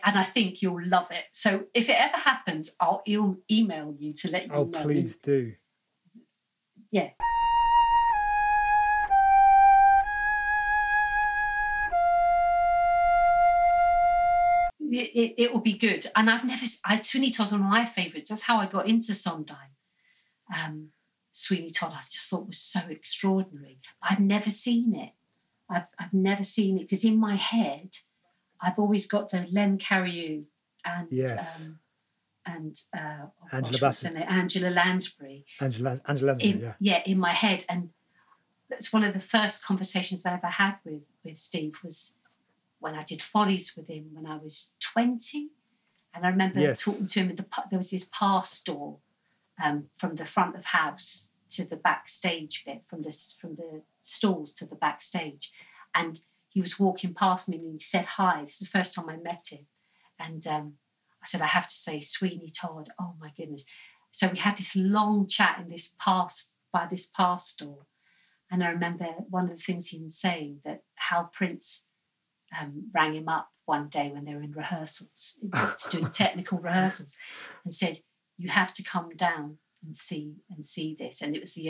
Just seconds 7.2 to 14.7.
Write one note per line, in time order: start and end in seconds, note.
7.20 8.12 A#5
8.12 9.06 G#5
9.09 10.02 G5
10.02 11.90 G#5
11.90 14.70 F5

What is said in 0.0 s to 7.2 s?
and I think you'll love it. So if it ever happens, I'll e- email you to let you Oh, know. please do. Yeah,